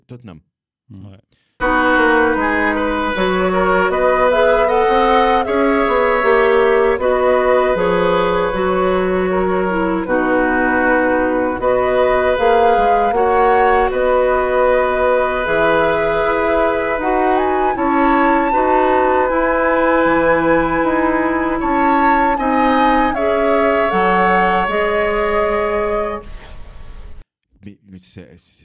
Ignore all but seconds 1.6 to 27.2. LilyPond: <<
  \new Staff \with { instrumentName = "flute" } { \time 4/4 \tempo 4 = 78 b'2 cis''4 dis''8 e''8 | fis''4 e''2 dis''4 | cis''2. b'4~ | b'4 dis''4 f''4 fis''4 |
dis''2 e''2 | fis''8 gis''8 a''2 gis''4~ | gis''2 a''4 gis''4 | e''4 fis''4 dis''2 | }
  \new Staff \with { instrumentName = "oboe" } { \time 4/4 fis'4 gis'8 b'4 ais'8 b'4 | dis''4 cis''2 b'4~ | b'2 ais'4 fis'4~ | fis'4 b'2 cis''4 |
b'1~ | b'4 cis''4 b'2~ | b'2 cis''4 dis''4 | cis''1 | }
  \new Staff \with { instrumentName = "clarinet" } { \time 4/4 dis'2 fis'4. gis'8 | a'4 gis'4 g'4 fis'4 | gis'4 fis'4. e'8 dis'4~ | dis'4 fis'4 gis'4 fis'4~ |
fis'2 gis'2 | fis'4 e'4 fis'4 e'4~ | e'2. dis'4 | gis'4 a'4 gis'2 | }
  \new Staff \with { instrumentName = "bassoon" } { \time 4/4 b8 ais8 gis4 fis4 b4~ | b16 c'8. cis'8 b8 ais4 b4 | f4 fis2 b,4~ | b,4 b4 ais8 gis8 ais4 |
b2 e4 e'4 | dis'4 cis'4 dis'4 e'4 | e4 dis'4 cis'4 c'4 | cis'4 fis4 gis2 | }
>>